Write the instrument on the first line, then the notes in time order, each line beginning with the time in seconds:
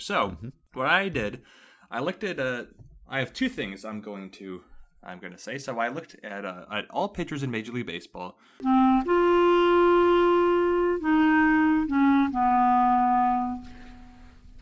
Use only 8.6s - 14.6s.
clarinet
8.60 C4
9.05 F4
11.00 D#4
11.86 C#4
12.30 B3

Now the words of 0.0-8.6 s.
So what I did, I looked at. Uh, I have two things I'm going to I'm going to say. So I looked at uh, at all pitchers in Major League Baseball